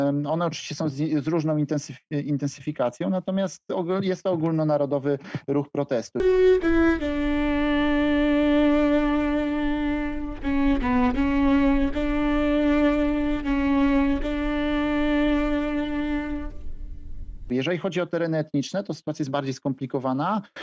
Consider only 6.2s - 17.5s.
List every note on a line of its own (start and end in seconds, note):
6.20 6.58 F#4
6.62 6.99 E4
6.99 10.41 D4
10.42 10.80 C#4
10.81 11.15 B3
11.15 11.91 C#4
11.94 13.44 D4
13.44 14.20 C#4
14.22 16.50 D4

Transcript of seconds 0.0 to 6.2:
one oczywiście są z, z różną intensyf intensyfikacją, natomiast jest to ogólnonarodowy ruch protestu.